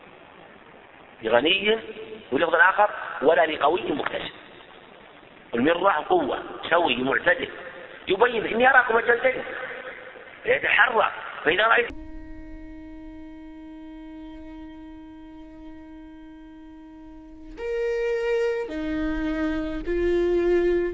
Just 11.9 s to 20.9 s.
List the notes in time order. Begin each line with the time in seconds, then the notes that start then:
11.90 D#4
17.58 A#4
18.68 D#4
19.86 F4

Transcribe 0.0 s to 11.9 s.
لغني واللفظ الآخر ولا لقوي مكتسب. المرة قوة سوي معتدل. يبين إني أراكم جلدين يتحرى فإذا رأيت